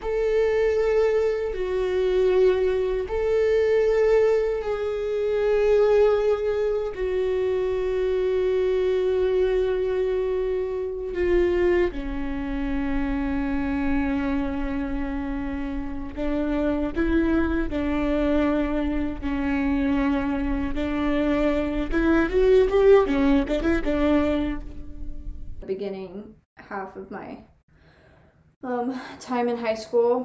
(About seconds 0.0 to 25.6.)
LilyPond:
\new Staff \with { instrumentName = "viola" } { \time 4/4 \tempo 4 = 78 a'2 fis'2 | a'2 gis'2~ | gis'4 fis'2.~ | fis'2~ fis'8 f'4 cis'8~ |
cis'1~ | cis'4 d'4 e'4 d'4~ | d'4 cis'2 d'4~ | d'8 e'8 fis'8 g'8 cis'8 d'16 e'16 d'4 | }